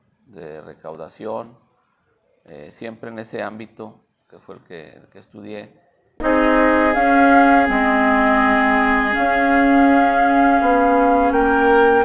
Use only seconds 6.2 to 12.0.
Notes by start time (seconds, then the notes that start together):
6.20 C4 D#4 G#4 D#5
6.94 C#4 F5
7.66 G#3 C4 D#5
9.10 C#4 F5
9.17 C#4
10.61 B3
11.31 A#3 A#4 G5